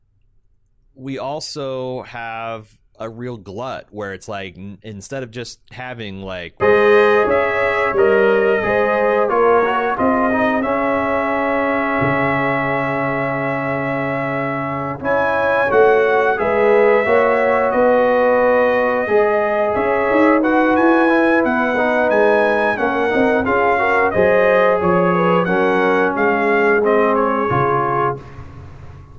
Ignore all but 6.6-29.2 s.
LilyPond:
<<
  \new Staff \with { instrumentName = "trumpet" } { \time 4/4 \tempo 4 = 89 dis''4 e''4 dis''2 | cis''4 dis''4 e''2~ | e''1~ | e''8 gis''4 fis''4 e''4.~ |
e''8 dis''2. e''8~ | e''8 fis''8 gis''4 fis''4 gis''4 | fis''4 f''4 dis''4 cis''4 | fis''4 f''4 dis''8 cis''4. | }
  \new Staff \with { instrumentName = "horn" } { \time 4/4 c''4 cis''2 c''4 | ais'4 gis'2.~ | gis'1~ | gis'8 cis''2 b'4 cis''8~ |
cis''8 b'2 dis''4 cis''8~ | cis''8 b'2.~ b'8 | ais'4 gis'8 ais'8 c''4 cis''8 b'8 | ais'4 gis'2. | }
  \new Staff \with { instrumentName = "trombone" } { \time 4/4 gis'2 ais'4 gis'4 | f'8 fis'8 f'8 dis'8 cis'2~ | cis'1~ | cis'8 e'4 fis'4 gis'4 fis'8~ |
fis'2~ fis'8 gis'4.~ | gis'8 fis'4 e'4 dis'4. | cis'8 dis'8 f'8 fis'8 gis'2 | cis'2 c'4 f'4 | }
  \new Staff \with { instrumentName = "tuba" } { \time 4/4 gis4 cis'4 g4 gis4 | ais4 c'4 cis'2 | cis1~ | cis8 cis'4 a4 gis4 ais8~ |
ais8 b2 gis4 cis'8 | dis'4 e'4 b4 gis4 | ais8 c'8 cis'4 fis4 f4 | fis4 gis2 cis4 | }
>>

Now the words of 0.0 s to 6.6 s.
we also have a real glut where it's like n- instead of just having like